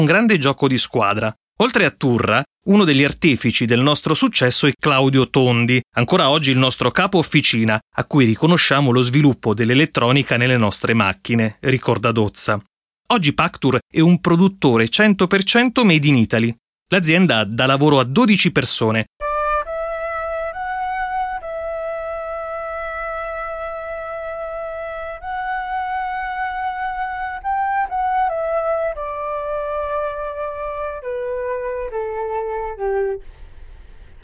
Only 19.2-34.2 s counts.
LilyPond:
\new Staff \with { instrumentName = "flute" } { \time 4/4 \tempo 4 = 137 d''4 e''2 fis''4~ | fis''4 e''2.~ | e''1~ | e''4.~ e''16 fis''2~ fis''16~ |
fis''2~ fis''8. g''4 fis''16~ | fis''8. e''4. d''4.~ d''16~ | d''2. b'4~ | b'4 a'2 g'4 | }